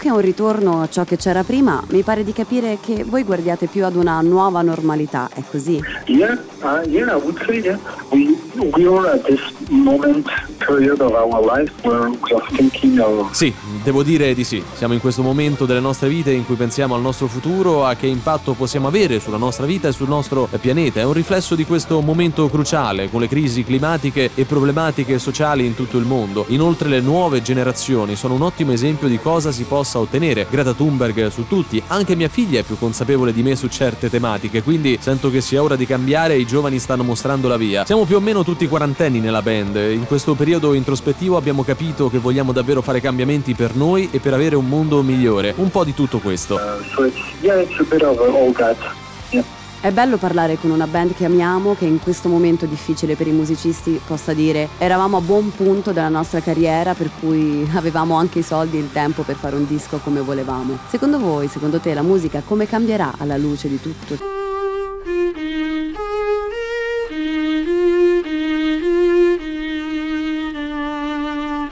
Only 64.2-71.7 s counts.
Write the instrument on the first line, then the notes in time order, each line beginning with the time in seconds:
viola
64.20 G4
65.05 F4
65.35 D#4
65.94 G#4
66.51 A#4
67.10 D#4
67.65 F4
68.24 D#4
68.80 F4
69.38 D#4
70.54 D4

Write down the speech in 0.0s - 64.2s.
che un ritorno a ciò che c'era prima, mi pare di capire che voi guardiate più ad una nuova normalità, è così? Yeah, uh, yeah, I would say yeah. We Sì, devo dire di sì. Siamo in questo momento delle nostre vite in cui pensiamo al nostro futuro, a che impatto possiamo avere sulla nostra vita e sul nostro pianeta. È un riflesso di questo momento cruciale, con le crisi climatiche e problematiche sociali in tutto il mondo. Inoltre le nuove generazioni sono un ottimo esempio di cosa si possa ottenere. Greta Thunberg su tutti, anche mia figlia è più consapevole di me su certe tematiche, quindi sento che sia ora di cambiare e i giovani stanno mostrando la via. Siamo più o meno tutti quarantenni nella band. In questo periodo introspettivo abbiamo capito che vogliamo davvero fare cambiamenti per noi e per avere un mondo migliore. Un po' di tutto questo. È bello parlare con una band che amiamo, che in questo momento difficile per i musicisti possa dire eravamo a buon punto della nostra carriera, per cui avevamo anche i soldi e il tempo per fare un disco come volevamo. Secondo voi, secondo te, la musica come cambierà alla luce di tutto